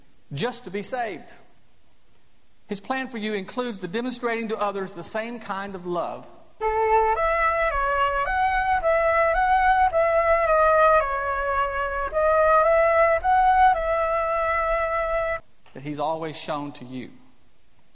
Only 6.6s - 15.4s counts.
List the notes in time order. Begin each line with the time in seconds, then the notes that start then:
6.60 A4
7.15 E5
7.71 C#5
8.25 F#5
8.81 E5
9.34 F#5
9.91 E5
10.46 D#5
11.00 C#5
12.12 D#5
12.63 E5
13.22 F#5
13.74 E5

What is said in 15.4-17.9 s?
that He's always shown to you.